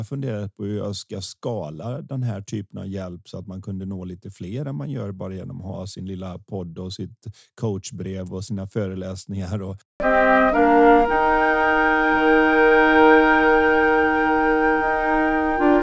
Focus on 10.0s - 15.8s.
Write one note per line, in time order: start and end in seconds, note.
10.00 10.53 C4
10.00 10.51 C4
10.00 10.52 G4
10.00 10.53 D#5
10.51 11.07 A#3
10.51 11.04 D4
10.51 15.82 A#4
10.51 11.06 F5
11.07 15.57 D#4
11.07 12.13 D#4
11.07 15.82 G5
12.13 14.79 D#3
14.80 15.59 D#4
15.57 15.82 D4
15.57 15.82 F4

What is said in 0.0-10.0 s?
funderat på hur jag ska skala den här typen av hjälp så att man kunde nå lite fler än man gör bara genom att ha sin lilla podd och sitt coachbrev och sina föreläsningar och